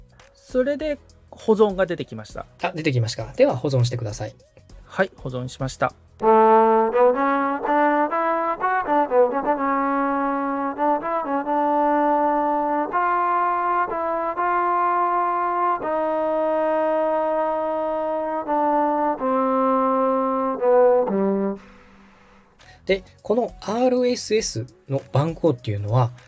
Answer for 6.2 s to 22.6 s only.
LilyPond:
\new Staff \with { instrumentName = "trombone" } { \time 4/4 \tempo 4 = 125 a4. b8 cis'4 d'4 | e'4 fis'8 d'8 b8 cis'16 d'16 cis'4~ | cis'4. d'8 e'8 cis'8 d'4~ | d'2 f'2 |
e'4 f'2. | dis'1~ | dis'4. d'4. c'4~ | c'2 b4 g4 | }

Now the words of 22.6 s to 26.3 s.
で、この RSS の番号っていうのは、